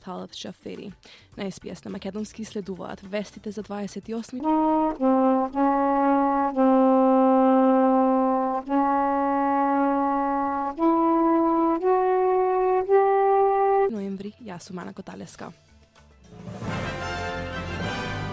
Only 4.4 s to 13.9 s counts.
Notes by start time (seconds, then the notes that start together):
4.40 D#4
4.96 C4
5.50 C#4
6.51 C4
8.62 C#4
10.73 E4
11.78 F#4
12.84 G4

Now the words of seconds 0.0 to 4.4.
Талат Шафери. На СПС на Македонски следуваат вестите за 28